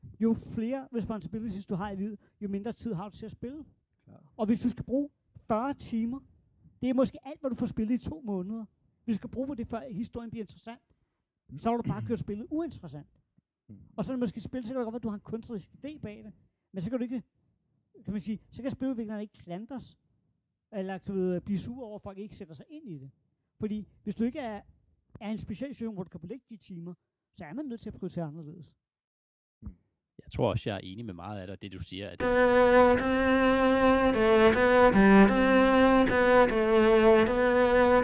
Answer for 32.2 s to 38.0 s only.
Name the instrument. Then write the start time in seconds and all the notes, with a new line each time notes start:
cello
32.20 B3
32.99 C4
34.14 A3
34.54 B3
34.93 G3
35.28 C4
36.10 B3
36.49 A3
37.26 B3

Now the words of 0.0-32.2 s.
jo flere responsibilities du har i livet, jo mindre tid har du til at spille. Og hvis du skal bruge 40 timer, det er måske alt, hvad du får spillet i to måneder. Hvis du skal bruge på det, før historien bliver interessant, så har du bare gjort spillet uinteressant. Og så er det måske spil, så kan det godt være, at du har en kunstnerisk idé bag det. Men så kan du ikke, kan man sige, så kan spiludviklerne ikke klandres, eller du ved, blive sur over, at folk ikke sætter sig ind i det. Fordi hvis du ikke er, er en speciel situation, hvor du kan belægge de timer, så er man nødt til at prioritere anderledes. Jeg tror også, jeg er enig med meget af det, og det du siger, at